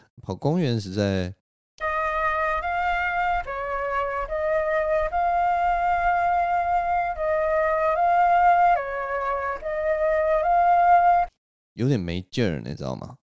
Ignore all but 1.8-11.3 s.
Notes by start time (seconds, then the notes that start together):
1.80 D#5
2.61 F5
3.45 C#5
4.28 D#5
5.11 F5
7.16 D#5
7.95 F5
8.75 C#5
9.61 D#5
10.43 F5